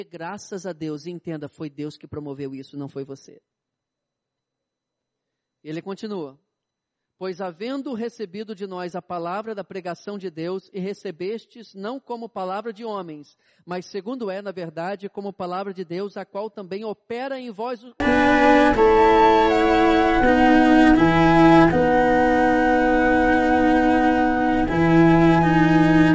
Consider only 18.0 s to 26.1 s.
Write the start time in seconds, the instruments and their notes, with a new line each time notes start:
18.00 tuba B3, cello D4, viola B4, flute G#5
18.74 tuba A3, cello E4, viola C#5, flute A5
19.48 flute F#5
20.20 tuba B3, cello D#4, viola B4
20.95 tuba E3, cello E4, flute G#5
21.70 tuba B3, cello D#4, flute F#5
24.66 tuba E3, cello E4, flute G#5
25.42 cello D#4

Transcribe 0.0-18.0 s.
graças a Deus e entenda, foi Deus que promoveu isso, não foi você. Ele continua. Pois havendo recebido de nós a palavra da pregação de Deus e recebestes não como palavra de homens, mas segundo é, na verdade, como palavra de Deus, a qual também opera em vós